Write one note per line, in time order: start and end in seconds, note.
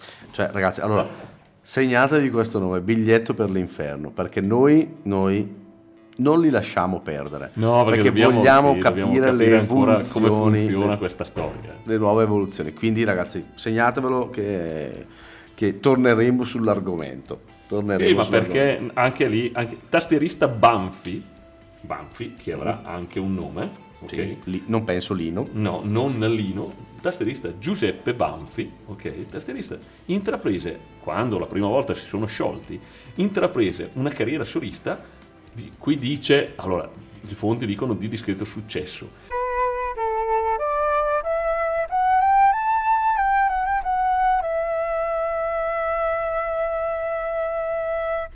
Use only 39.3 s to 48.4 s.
39.30 39.95 B4
39.96 40.58 A4
40.58 41.22 D5
41.23 41.87 E5
41.89 42.20 F#5
42.20 42.52 G5
42.52 43.17 A5
43.17 43.49 G5
43.49 43.65 F#5
43.65 43.81 G5
43.83 44.41 F#5
44.41 48.29 E5